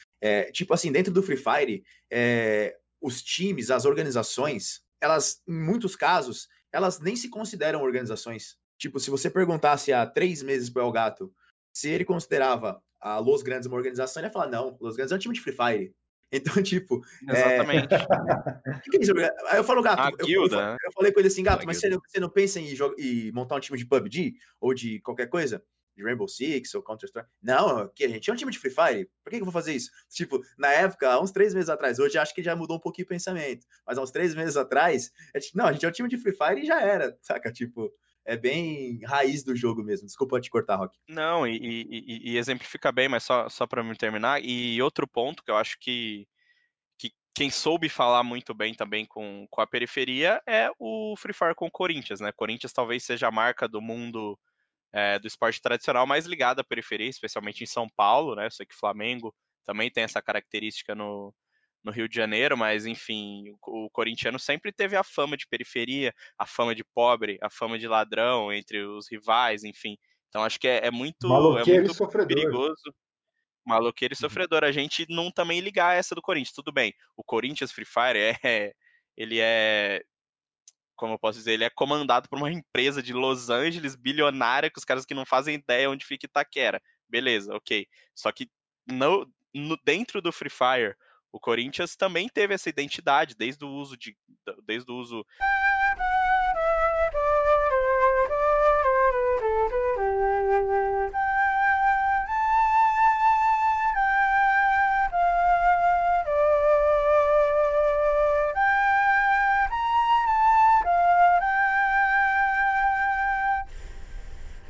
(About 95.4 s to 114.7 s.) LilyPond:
\new Staff \with { instrumentName = "flute" } { \time 4/4 \tempo 4 = 105 g''4 fis''4 e''4 d''4 | c''4 d''4 c''8 b'8 a'8 b'8 | g'2 g''2 | a''2. g''4~ |
g''4 f''2 d''4~ | d''2. g''4~ | g''4 ais''4 a''4 f''4 | g''1 | }